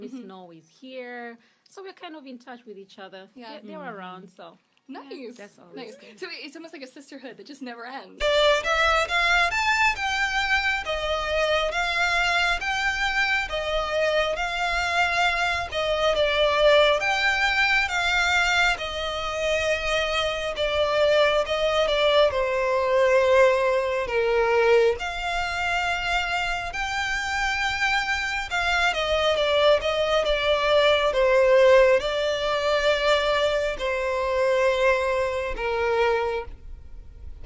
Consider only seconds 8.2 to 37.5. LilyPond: \new Staff \with { instrumentName = "violin" } { \time 4/4 \tempo 4 = 68 d''8 e''8 f''8 a''8 g''4 dis''4 | f''4 g''4 dis''4 f''4~ | f''8 dis''8 d''4 g''4 f''4 | dis''2 d''4 dis''8 d''8 |
c''2 ais'4 f''4~ | f''4 g''2 f''8 dis''8 | d''8 dis''8 d''4 c''4 d''4~ | d''4 c''2 ais'4 | }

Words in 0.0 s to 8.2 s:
Miss Snow is here. So we're kind of in touch with each other. Yeah. They're, they're around, so Nice. that's always nice. good. So it's almost like a sisterhood that just never ends.